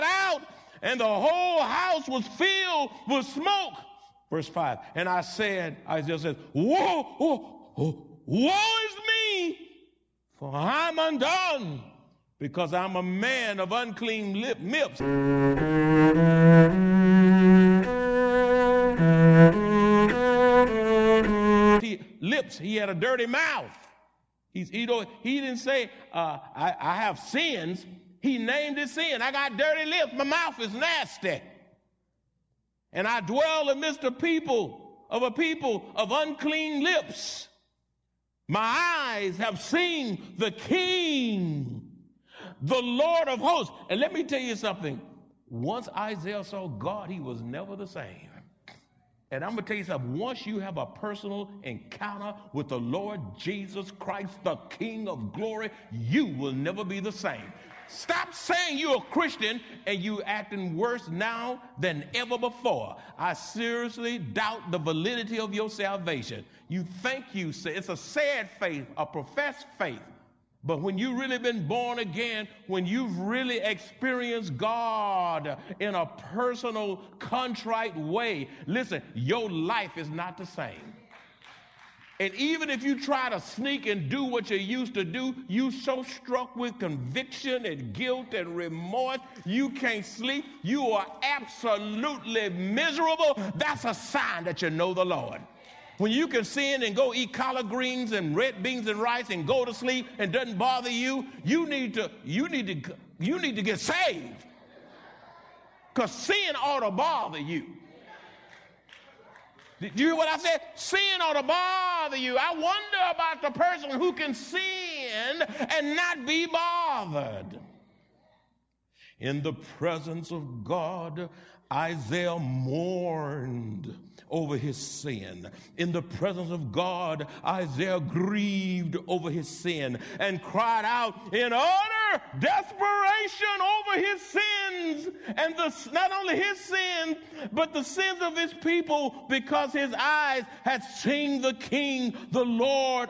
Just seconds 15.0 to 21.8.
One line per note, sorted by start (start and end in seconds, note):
15.00 15.57 C#3
15.59 16.15 D#3
16.15 16.70 E3
16.70 17.84 F#3
17.84 18.97 B3
18.98 19.52 E3
19.52 20.09 G#3
20.11 20.67 B3
20.67 21.24 A3
21.26 21.80 G#3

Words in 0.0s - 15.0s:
out, and the whole house was filled with smoke. Verse 5. And I said, Isaiah says, woe, woe, woe is me, for I'm undone, because I'm a man of unclean lip, lips.